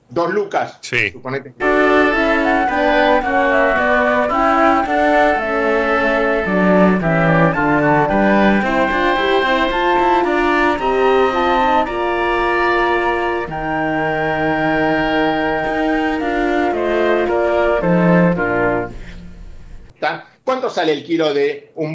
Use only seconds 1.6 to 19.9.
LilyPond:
<<
  \new Staff \with { instrumentName = "flute" } { \time 4/4 \tempo 4 = 111 d''4 e''8 fis''8 g''4 fis''8 e''8 | d''4 g''4 fis''4 e''4~ | e''4 d''4 e''8 d''8 a''4 | g''2. a''4 |
ais''2 a''4 ais''4~ | ais''2 g''2~ | g''2. f''4 | dis''4 d''4 c''4 ais'4 | }
  \new Staff \with { instrumentName = "oboe" } { \time 4/4 a'2 b'4 fis'4~ | fis'4 e'4 a'2~ | a'2 g'4 f'8 fis'8 | b'4 c''2. |
d''4 dis''2 d''4~ | d''2 ais'2~ | ais'1 | c''4 ais'4 a'4 f'4 | }
  \new Staff \with { instrumentName = "horn" } { \time 4/4 fis'4 e'4 d'4 cis'4 | b4 e'4 d'4 cis'4~ | cis'4 d'4 cis'4 d'4~ | d'4 e'8 f'8 g'8 e'8 f'4~ |
f'4 g'4 f'8 dis'8 f'4~ | f'2 dis'2~ | dis'2. f'4~ | f'2 dis'4 d'4 | }
  \new Staff \with { instrumentName = "cello" } { \time 4/4 d'4 cis'4 b4 ais4 | b4 cis'4 d'4 a4~ | a4 fis4 e4 d4 | g4 c'8 d'8 e'8 c'8 f'8 e'8 |
d'4 c'2 ais4~ | ais2 dis2~ | dis2 dis'4 d'4 | a4 ais4 f4 ais,4 | }
>>